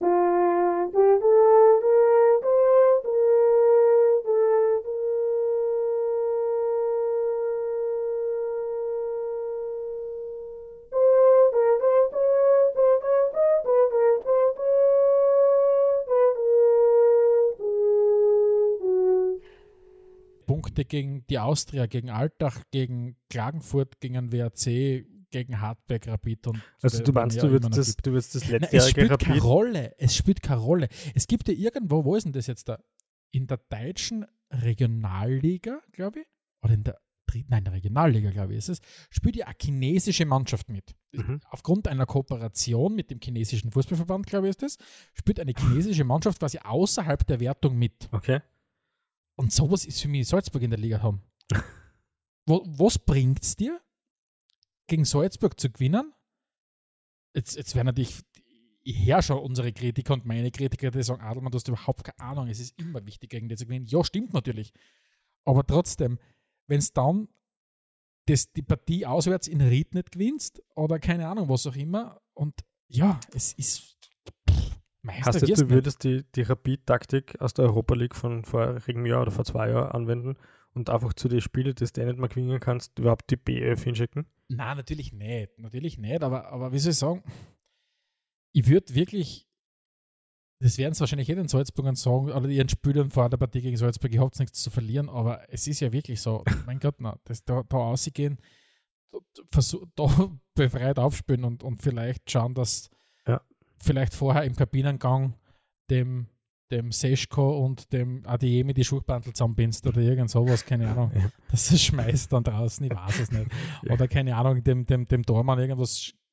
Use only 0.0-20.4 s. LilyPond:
\new Staff \with { instrumentName = "horn" } { \time 4/4 \tempo 4 = 99 f'4. g'8 a'4 ais'4 | c''4 ais'2 a'4 | ais'1~ | ais'1~ |
ais'2 c''4 ais'8 c''8 | cis''4 c''8 cis''8 dis''8 b'8 ais'8 c''8 | cis''2~ cis''8 b'8 ais'4~ | ais'4 gis'2 fis'4 | }